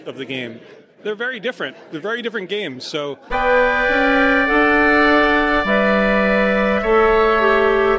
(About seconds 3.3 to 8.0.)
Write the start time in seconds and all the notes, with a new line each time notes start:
3.30 B3 B4 D5 G5
3.89 C#4
4.46 D4 A4 F#5
5.64 G3 B4 E5
6.81 A3 A4 C#5
7.41 G4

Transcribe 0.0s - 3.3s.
of the game? They're very different. They're very different games. So